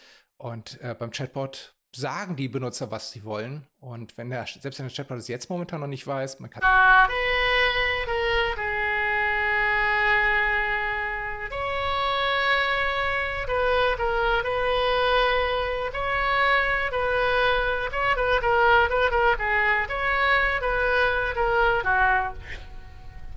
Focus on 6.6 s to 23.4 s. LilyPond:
\new Staff \with { instrumentName = "oboe" } { \time 4/4 \tempo 4 = 122 fis'4 b'2 ais'4 | gis'1~ | gis'2 cis''2~ | cis''2 b'4 ais'4 |
b'2. cis''4~ | cis''4 b'2 cis''8 b'8 | ais'4 b'8 ais'8 gis'4 cis''4~ | cis''8 b'4. ais'4 fis'4 | }